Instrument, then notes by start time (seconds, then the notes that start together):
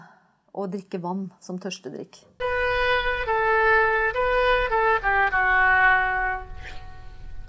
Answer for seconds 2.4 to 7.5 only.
oboe
2.40 B4
3.26 A4
4.14 B4
4.70 A4
5.02 G4
5.31 F#4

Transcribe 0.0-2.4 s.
å drikke vann som tørstedrikk.